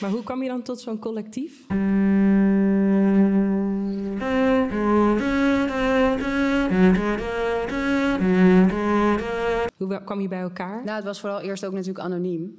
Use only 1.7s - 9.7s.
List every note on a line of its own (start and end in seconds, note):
1.70 4.19 G3
4.20 4.70 C4
4.71 5.19 G#3
5.19 5.68 C#4
5.68 6.18 C4
6.20 6.70 C#4
6.70 6.95 F#3
6.95 7.18 G#3
7.18 7.68 A#3
7.70 8.19 C#4
8.19 8.69 F#3
8.70 9.19 G#3
9.19 9.69 A#3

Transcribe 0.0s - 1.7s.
Maar hoe kwam je dan tot zo'n collectief?